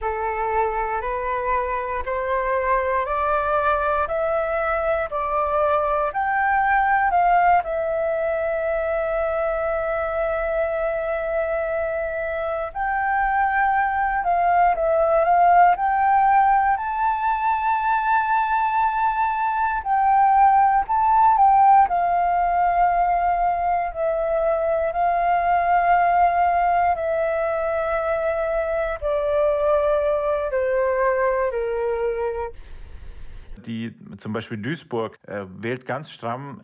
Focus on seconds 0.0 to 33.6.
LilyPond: \new Staff \with { instrumentName = "flute" } { \time 4/4 \tempo 4 = 59 a'4 b'4 c''4 d''4 | e''4 d''4 g''4 f''8 e''8~ | e''1~ | e''8 g''4. f''8 e''8 f''8 g''8~ |
g''8 a''2. g''8~ | g''8 a''8 g''8 f''2 e''8~ | e''8 f''2 e''4.~ | e''8 d''4. c''4 ais'4 | }